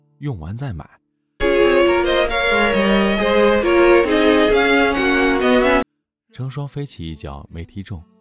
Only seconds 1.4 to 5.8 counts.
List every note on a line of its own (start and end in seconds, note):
1.40 1.62 C#4
1.40 2.27 F4
1.40 1.82 G#4
1.40 2.05 C#5
1.63 1.85 C4
1.85 2.50 A#3
1.85 2.04 A#4
2.04 2.26 C5
2.04 2.27 D#5
2.27 3.16 A#4
2.27 3.19 C#5
2.27 2.73 F5
2.50 2.72 G#3
2.73 3.18 G3
2.73 3.61 D#5
3.16 3.62 G#3
3.16 3.61 G#4
3.16 3.63 C5
3.62 4.03 A#3
3.62 4.04 F4
3.62 4.06 A#4
3.62 4.07 C#5
4.03 4.48 C4
4.03 4.49 D#4
4.03 4.95 G#4
4.03 4.53 D#5
4.50 4.95 C#4
4.50 5.40 C#4
4.50 4.93 F5
4.93 5.42 A#3
4.93 5.83 F#4
4.93 5.38 F#5
5.40 5.62 B3
5.40 5.83 B3
5.40 5.63 D#5
5.62 5.83 C#4
5.62 5.83 E5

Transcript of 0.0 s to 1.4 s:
用完再买。”